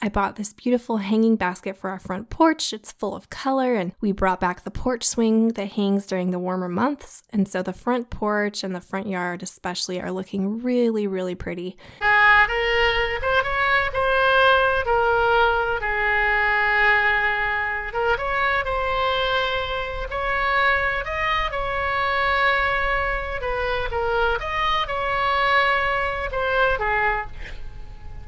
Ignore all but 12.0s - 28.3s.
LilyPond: \new Staff \with { instrumentName = "oboe" } { \time 4/4 \tempo 4 = 126 gis'4 ais'4. c''8 cis''4 | c''2 ais'2 | gis'1~ | gis'8 ais'8 cis''4 c''2~ |
c''4 cis''2 dis''4 | cis''1 | b'4 ais'4 dis''4 cis''4~ | cis''2 c''4 gis'4 | }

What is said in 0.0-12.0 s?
I bought this beautiful hanging basket for our front porch. It's full of color, and we brought back the porch swing that hangs during the warmer months. And so the front porch and the front yard, especially, are looking really, really pretty.